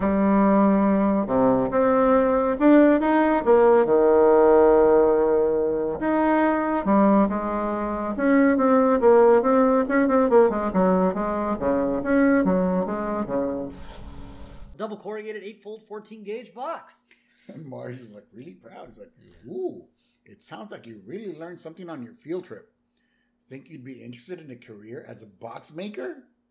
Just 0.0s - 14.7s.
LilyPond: \new Staff \with { instrumentName = "bassoon" } { \time 4/4 \tempo 4 = 140 g2. c4 | c'2 d'4 dis'4 | ais4 dis2.~ | dis2 dis'2 |
g4 gis2 cis'4 | c'4 ais4 c'4 cis'8 c'8 | ais8 gis8 fis4 gis4 cis4 | cis'4 fis4 gis4 cis4 | }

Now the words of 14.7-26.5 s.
double corrugated, eight fold, 14 gauge box. And Marge is like really proud. He's like, "Ooh, it sounds like you really learned something on your field trip. Think you'd be interested in a career as a box maker?"